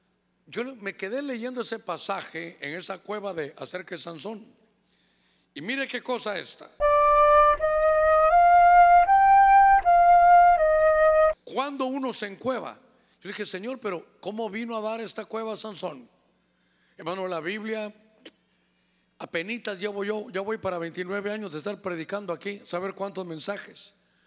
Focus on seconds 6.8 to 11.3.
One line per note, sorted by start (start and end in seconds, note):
6.80 7.55 D5
7.59 8.30 D#5
8.30 9.05 F5
9.06 9.81 G5
9.84 10.57 F5
10.57 11.32 D#5